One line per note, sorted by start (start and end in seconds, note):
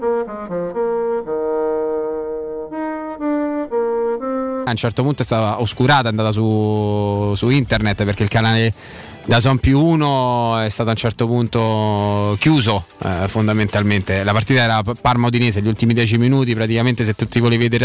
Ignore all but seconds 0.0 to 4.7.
0.00 0.25 A#3
0.26 0.48 G#3
0.48 0.73 F3
0.73 1.22 A#3
1.25 2.70 D#3
2.70 3.19 D#4
3.19 3.68 D4
3.70 4.18 A#3
4.18 4.67 C4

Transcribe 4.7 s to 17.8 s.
a un certo punto è stata oscurata, è andata su, su internet perché il canale Dazon più uno è stato a un certo punto chiuso eh, fondamentalmente. La partita era Parma Udinese, gli ultimi 10 minuti praticamente se tu ti volevi vedere